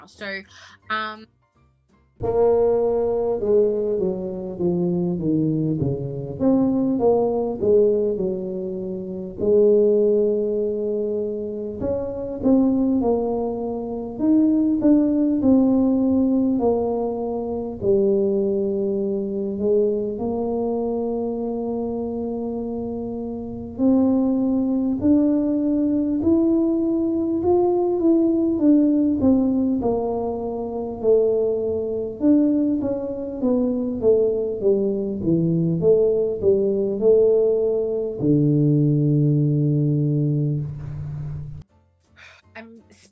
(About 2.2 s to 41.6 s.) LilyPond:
\new Staff \with { instrumentName = "tuba" } { \time 4/4 \tempo 4 = 50 ais4 gis8 fis8 f8 dis8 cis8 c'8 | ais8 gis8 fis4 gis2 | cis'8 c'8 ais4 dis'8 d'8 c'4 | ais4 g4. gis8 ais4~ |
ais2 c'4 d'4 | e'4 f'8 e'8 d'8 c'8 ais4 | a4 d'8 cis'8 b8 a8 g8 e8 | a8 g8 a4 d2 | }